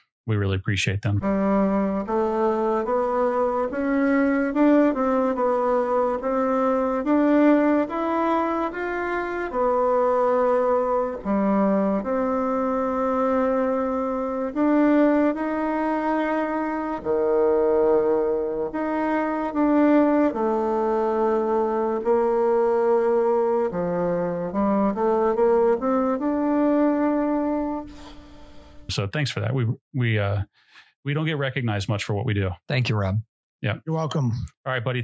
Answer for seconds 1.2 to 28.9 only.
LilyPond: \new Staff \with { instrumentName = "bassoon" } { \time 4/4 \tempo 4 = 72 g4 a4 b4 cis'4 | d'8 c'8 b4 c'4 d'4 | e'4 f'4 b2 | g4 c'2. |
d'4 dis'2 dis4~ | dis4 dis'4 d'4 a4~ | a4 ais2 f4 | g8 a8 ais8 c'8 d'2 | }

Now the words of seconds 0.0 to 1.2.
we really appreciate them.